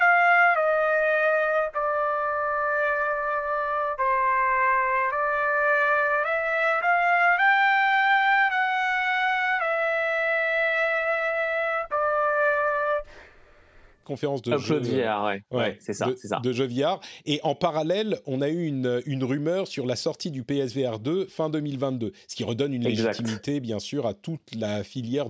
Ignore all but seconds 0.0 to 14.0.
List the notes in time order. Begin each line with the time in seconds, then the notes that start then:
0.00 F5
0.55 D#5
1.73 D5
3.98 C5
5.11 D5
6.24 E5
6.81 F5
7.38 G5
8.50 F#5
9.60 E5
11.91 D5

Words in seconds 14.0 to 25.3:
conférence de Upload jeux, VR, ouais, ouais, c'est ça, c'est ça. de jeux VR. Et en parallèle, on a eu une, une rumeur sur la sortie du PSVR 2 fin 2022, ce qui redonne une Exact. légitimité, bien sûr, à toute la filière